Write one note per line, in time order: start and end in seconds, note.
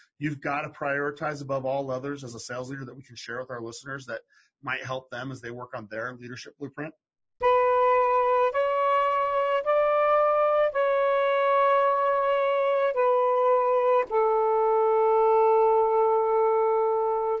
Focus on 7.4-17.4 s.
7.41 8.52 B4
8.52 9.63 C#5
9.63 10.72 D5
10.72 12.93 C#5
12.93 14.04 B4
14.09 17.40 A4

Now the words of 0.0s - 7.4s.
you've got to prioritize above all others as a sales leader that we can share with our listeners that might help them as they work on their leadership blueprint?